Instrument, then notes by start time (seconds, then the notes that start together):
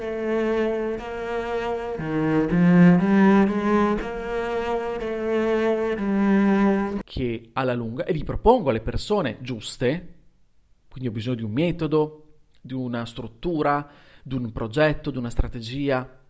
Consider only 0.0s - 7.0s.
cello
0.00 A3
0.98 A#3
1.98 D#3
2.51 F3
2.99 G3
3.47 G#3
4.01 A#3
5.00 A3
5.97 G3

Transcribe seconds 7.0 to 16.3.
che alla lunga, e li propongo alle persone giuste, quindi ho bisogno di un metodo, di una struttura, di un progetto, di una strategia